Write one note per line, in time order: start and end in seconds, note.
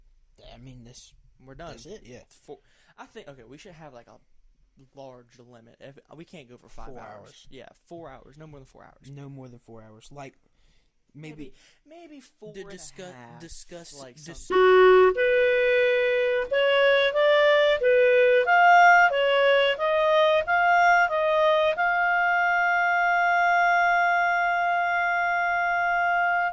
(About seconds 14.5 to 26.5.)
14.50 15.12 F#4
15.15 16.47 B4
16.50 17.13 C#5
17.13 17.79 D5
17.80 18.45 B4
18.45 19.10 F5
19.10 19.76 C#5
19.77 20.43 D#5
20.46 21.08 F5
21.08 21.74 D#5
21.76 26.53 F5